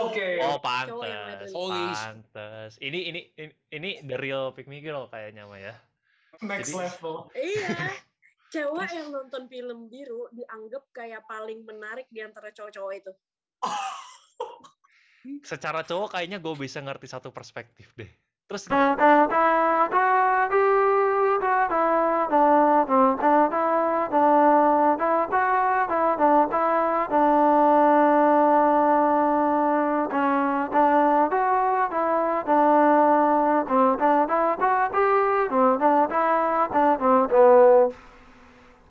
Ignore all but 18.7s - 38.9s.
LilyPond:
\new Staff \with { instrumentName = "trombone" } { \time 4/4 \tempo 4 = 100 cis'8 d'8 e'4 fis'4 g'4~ | g'8 fis'8 e'4 d'4 c'8 d'8 | e'4 d'4. e'8 fis'4 | e'8 d'8 e'4 d'2~ |
d'2. cis'4 | d'4 fis'4 e'4 d'4~ | d'4 c'8 d'8 e'8 fis'8 g'4 | c'8 d'8 e'4 d'8 c'8 b4 | }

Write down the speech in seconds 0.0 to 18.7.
Oh, oke. Okay. Oh, pantes. Pantes. Ini ini ini, ini the real pick me girl kayaknya mah ya. Next Jadi, level. Iya cewek yang nonton film biru dianggap kayak paling menarik di antara cowok-cowok itu. Secara cowok kayaknya gue bisa ngerti satu perspektif deh. Terus